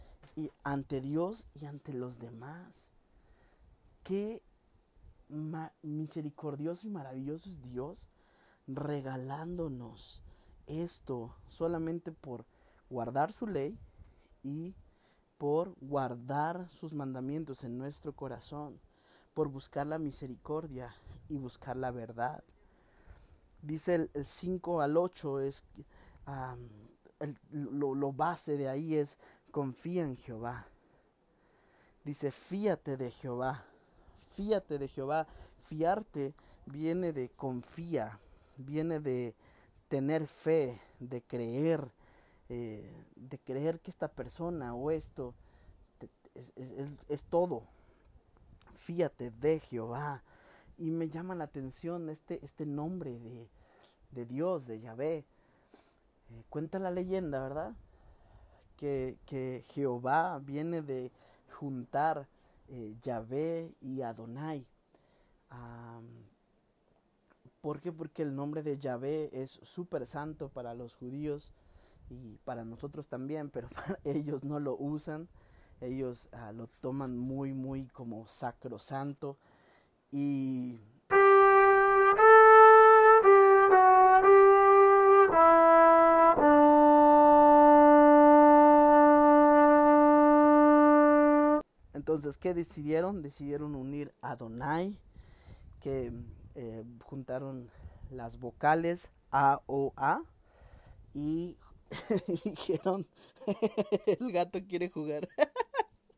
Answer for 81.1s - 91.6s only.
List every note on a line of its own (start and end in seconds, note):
81.11 82.16 G4
82.16 83.21 A4
83.23 83.70 G4
83.70 84.23 F#4
84.23 85.28 G4
85.31 86.36 E4
86.39 91.61 D4